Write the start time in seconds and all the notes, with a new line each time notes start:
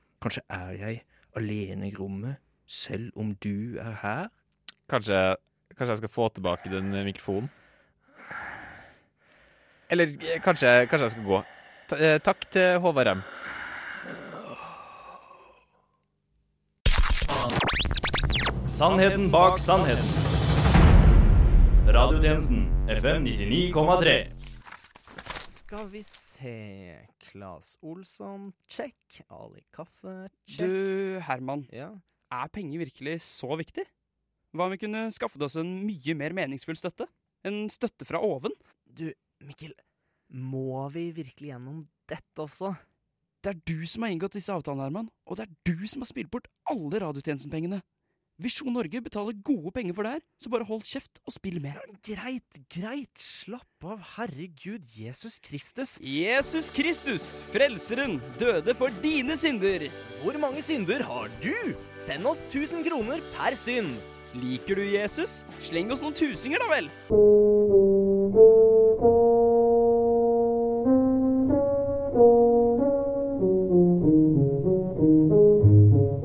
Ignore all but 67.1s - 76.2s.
67.10 G#3
67.68 G3
68.34 A3
69.01 A#3
70.84 C4
71.49 C#4
72.14 A#3
72.77 C#4
73.39 F#3
73.69 F3
74.02 D#3
74.34 C#3
74.64 F#3
74.98 D#3
75.29 G#3
75.61 G#2
75.91 C#3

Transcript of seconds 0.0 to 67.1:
Kanskje er jeg alene i rommet, selv om du er her? Kanskje, kanskje jeg skal få tilbake den eh, mikrofonen? Eller eh, kanskje, kanskje jeg skal gå. Ta, eh, takk til Håvard M. Sannheten bak sannheten. Radiotjenesten FM 99,3. Skal vi se Klas Olsson, check. Ali Kaffe, check. Du, Herman. Ja? Er penger virkelig så viktig? Hva om vi kunne skaffet oss en mye mer meningsfull støtte? En støtte fra oven? Du, Mikkel, må vi virkelig gjennom dette også? Det er du som har inngått disse avtalene, Herman, og det er du som har spilt bort alle radiotjenestenpengene. Visjon Norge betaler gode penger for det her, så bare hold kjeft og spill med. Greit, greit. Slapp av, herregud, Jesus Kristus. Jesus Kristus, frelseren, døde for dine synder. Hvor mange synder har du? Send oss 1000 kroner per synd. Liker du Jesus? Sleng oss noen tusinger, da vel.